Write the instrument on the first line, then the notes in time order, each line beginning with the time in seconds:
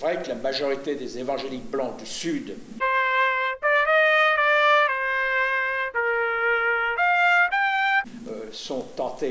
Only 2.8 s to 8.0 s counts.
trumpet
2.80 C5
3.62 D5
3.86 D#5
4.37 D5
4.88 C5
5.94 A#4
6.96 F5
7.51 G5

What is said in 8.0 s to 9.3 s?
euh, sont tentés